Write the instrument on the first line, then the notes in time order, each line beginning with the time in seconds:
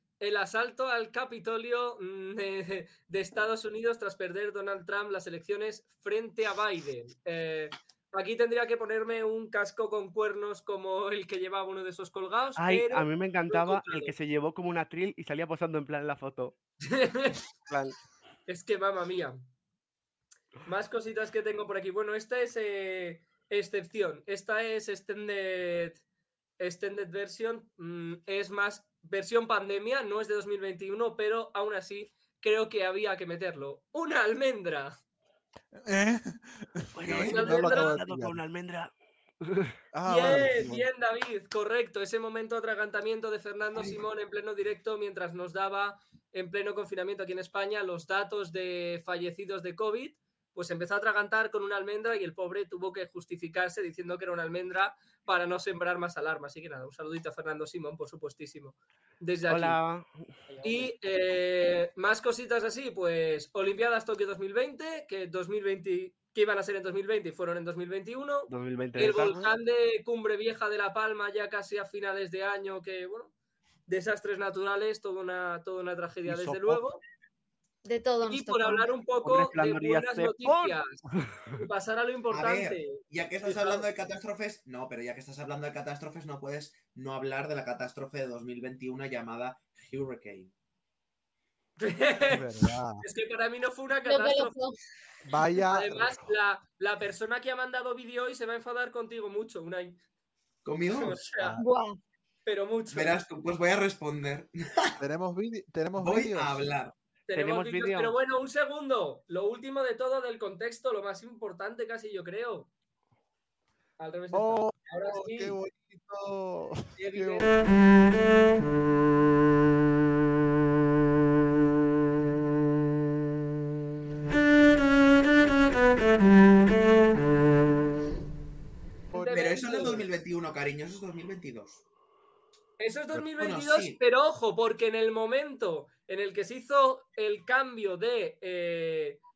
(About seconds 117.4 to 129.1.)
cello
117.40 A3
117.67 G3
118.12 A3
118.59 D3
124.32 D4
124.78 C#4
125.24 D4
125.48 C#4
125.73 B3
125.99 A3
126.19 G3
126.69 A3
127.15 D3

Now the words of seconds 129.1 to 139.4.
bonito. Pero eso no es 2021, cariño, eso es 2022. Eso es Pero, 2022, bueno, sí. pero ojo, porque en el momento en el que se hizo el cambio de, eh,